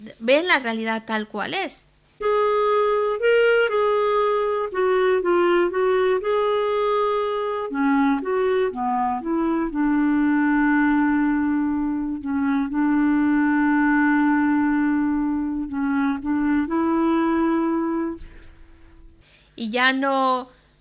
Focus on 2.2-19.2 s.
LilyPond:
\new Staff \with { instrumentName = "clarinet" } { \time 4/4 \tempo 4 = 120 gis'2 ais'4 gis'4~ | gis'4 fis'4 f'4 fis'4 | gis'2. cis'4 | fis'4 b4 e'4 d'4~ |
d'1 | cis'4 d'2.~ | d'2. cis'4 | d'4 e'2. | }